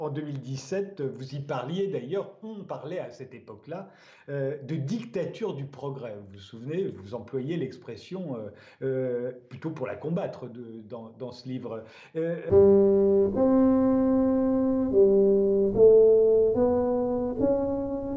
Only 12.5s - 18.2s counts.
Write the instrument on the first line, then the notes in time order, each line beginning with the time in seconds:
tuba
12.50 G3
13.35 C4
14.91 G3
15.74 A3
16.54 B3
17.39 C#4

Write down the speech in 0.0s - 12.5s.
en 2017. Vous y parliez d'ailleurs, on parlait à cette époque-là de dictature du progrès. Vous vous souvenez, vous employez l'expression plutôt pour la combattre dans, ce livre.